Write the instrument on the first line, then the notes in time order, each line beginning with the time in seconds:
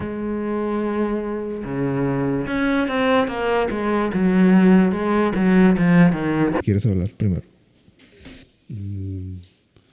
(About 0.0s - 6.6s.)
cello
0.00 G#3
1.64 C#3
2.47 C#4
2.88 C4
3.27 A#3
3.70 G#3
4.13 F#3
4.91 G#3
5.35 F#3
5.77 F3
6.12 D#3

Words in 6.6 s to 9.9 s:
quieres hablar primero? mm,